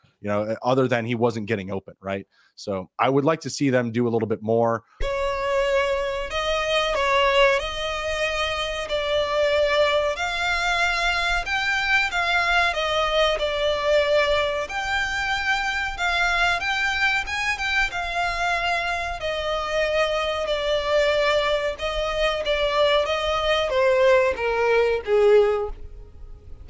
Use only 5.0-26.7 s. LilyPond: \new Staff \with { instrumentName = "violin" } { \time 4/4 \tempo 4 = 93 cis''2 dis''4 cis''4 | dis''2 d''2 | f''2 g''4 f''4 | dis''4 d''2 g''4~ |
g''4 f''4 g''4 gis''8 g''8 | f''2 dis''2 | d''2 dis''4 d''4 | dis''4 c''4 ais'4 gis'4 | }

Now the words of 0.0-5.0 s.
you know other than he wasn't getting open right? So i would like to see them do a little bit more.